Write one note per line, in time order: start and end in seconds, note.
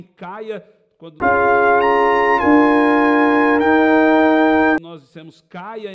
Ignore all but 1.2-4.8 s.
1.20 2.41 C#4
1.20 3.60 F4
1.20 2.40 G#4
1.20 1.80 F5
1.80 2.39 A#5
2.39 3.60 D4
2.39 4.78 A#4
2.39 3.59 G#5
3.60 4.78 D#4
3.60 4.78 G5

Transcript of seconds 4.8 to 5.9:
nós dissemos caia